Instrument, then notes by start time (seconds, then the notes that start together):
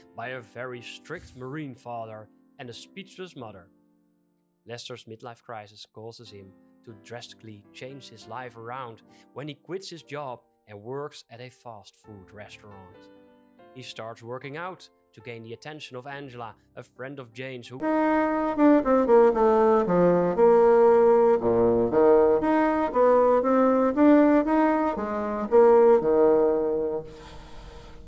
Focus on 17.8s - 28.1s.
bassoon
17.80 D#4
18.56 D4
18.84 C4
19.06 A#3
19.34 A3
19.86 F3
20.35 A#3
21.40 A#2
21.90 D#3
22.40 D#4
22.92 B3
23.42 C4
23.95 D4
24.45 D#4
24.96 G#3
25.50 A#3
26.00 D#3